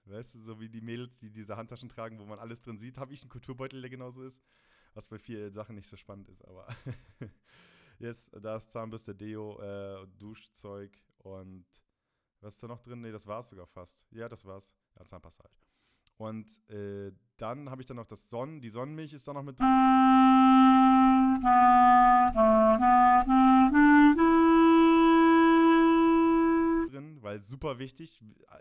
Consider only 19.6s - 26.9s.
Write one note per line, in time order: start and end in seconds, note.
19.60 21.41 C4
21.41 22.32 B3
22.33 22.78 A3
22.78 23.23 B3
23.25 23.70 C4
23.70 24.15 D4
24.15 26.87 E4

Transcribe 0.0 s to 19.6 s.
Weißt du, so wie die Mädels, die diese Handtaschen tragen, wo man alles drin sieht, habe ich einen Kulturbeutel, der genauso ist. Was bei vielen Sachen nicht so spannend ist, aber jetzt, da ist Zahnbürste, Deo, äh, Duschzeug und was ist da noch drin? Nee, das war es sogar fast. Ja, das war's. Ja, Zahnpasta halt. Und äh, dann habe ich dann noch das Sonnen, die Sonnenmilch ist da noch mit